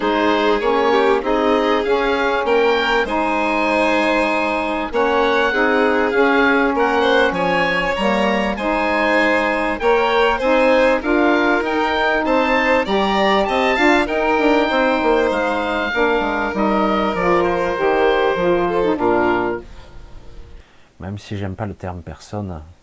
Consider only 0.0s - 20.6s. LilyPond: <<
  \new Staff \with { instrumentName = "oboe" } { \time 4/4 \tempo 4 = 98 c''4 cis''4 dis''4 f''4 | g''4 gis''2. | fis''2 f''4 fis''4 | gis''4 ais''4 gis''2 |
g''4 gis''4 f''4 g''4 | a''4 ais''4 a''4 g''4~ | g''4 f''2 dis''4 | d''8 c''2~ c''8 ais'4 | }
  \new Staff \with { instrumentName = "violin" } { \time 4/4 gis'4. g'8 gis'2 | ais'4 c''2. | cis''4 gis'2 ais'8 c''8 | cis''2 c''2 |
cis''4 c''4 ais'2 | c''4 d''4 dis''8 f''8 ais'4 | c''2 ais'2~ | ais'2~ ais'8 a'8 f'4 | }
  \new Staff \with { instrumentName = "saxophone" } { \time 4/4 dis'4 cis'4 dis'4 cis'4~ | cis'4 dis'2. | cis'4 dis'4 cis'2~ | cis'4 ais4 dis'2 |
ais'4 dis'4 f'4 dis'4~ | dis'4 g'4. f'8 dis'4~ | dis'2 d'4 dis'4 | f'4 g'4 f'8. dis'16 d'4 | }
  \new Staff \with { instrumentName = "bassoon" } { \time 4/4 gis4 ais4 c'4 cis'4 | ais4 gis2. | ais4 c'4 cis'4 ais4 | f4 g4 gis2 |
ais4 c'4 d'4 dis'4 | c'4 g4 c'8 d'8 dis'8 d'8 | c'8 ais8 gis4 ais8 gis8 g4 | f4 dis4 f4 ais,4 | }
>>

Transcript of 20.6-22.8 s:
même si j'aime pas le terme personne,